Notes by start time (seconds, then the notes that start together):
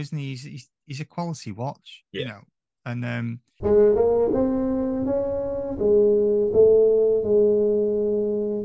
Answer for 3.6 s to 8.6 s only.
3.63 G#3
3.95 A#3
4.33 C4
5.05 C#4
5.79 G#3
6.53 A3
7.23 G#3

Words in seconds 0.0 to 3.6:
isn't he he's he's, he's a quality watch you know and um